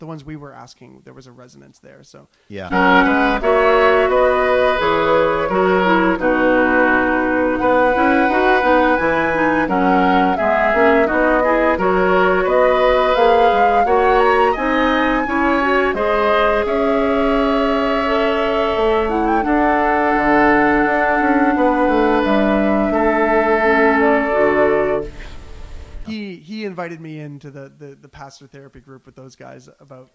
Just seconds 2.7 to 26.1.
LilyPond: <<
  \new Staff \with { instrumentName = "flute" } { \time 4/4 \tempo 4 = 86 fis''4 e''4 dis''4 cis''4~ | cis''4 b'2 fis''4~ | fis''4 gis''4 fis''4 e''4 | dis''4 cis''4 dis''4 f''4 |
fis''8 ais''8 gis''2 dis''4 | e''2.~ e''8 fis''16 g''16 | fis''1 | e''2~ e''8 d''4. | }
  \new Staff \with { instrumentName = "oboe" } { \time 4/4 ais'8 b'8 cis''4 b'2 | ais'4 fis'2 b'4~ | b'2 ais'4 gis'4 | fis'8 gis'8 ais'4 b'2 |
cis''4 dis''4 cis''4 c''4 | cis''1 | a'2. b'4~ | b'4 a'2. | }
  \new Staff \with { instrumentName = "clarinet" } { \time 4/4 cis'4 fis'2 gis'4 | fis'8 e'8 dis'2~ dis'8 e'8 | fis'8 dis'8 e'8 dis'8 cis'4 b8 cis'8 | dis'8 e'8 fis'2 gis'4 |
fis'4 dis'4 e'8 fis'8 gis'4~ | gis'2 a'4. e'8 | d'1~ | d'2 cis'4 fis'4 | }
  \new Staff \with { instrumentName = "bassoon" } { \time 4/4 fis8 gis8 ais4 b4 e4 | fis4 b,2 b8 cis'8 | dis'8 b8 e4 fis4 gis8 ais8 | b4 fis4 b4 ais8 gis8 |
ais4 c'4 cis'4 gis4 | cis'2. a4 | d'4 d4 d'8 cis'8 b8 a8 | g4 a2 d4 | }
>>